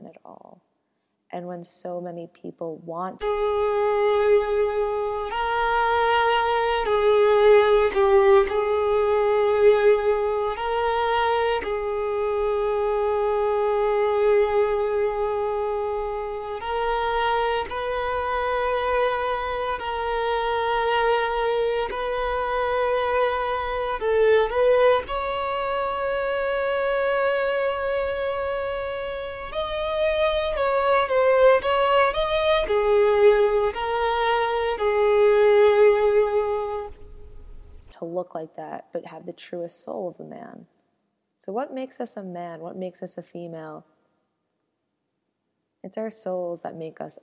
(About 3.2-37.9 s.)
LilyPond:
\new Staff \with { instrumentName = "violin" } { \time 4/4 \tempo 4 = 57 gis'2 ais'4. gis'8~ | gis'8 g'8 gis'2 ais'4 | gis'1~ | gis'8. ais'4 b'2 ais'16~ |
ais'4.~ ais'16 b'2 a'16~ | a'16 b'8 cis''2.~ cis''16~ | cis''4 dis''4 cis''8 c''8 cis''8 dis''8 | gis'4 ais'4 gis'2 | }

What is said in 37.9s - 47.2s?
to look like that but have the truest soul of a man. So, what makes us a man? What makes us a female? It's our souls that make us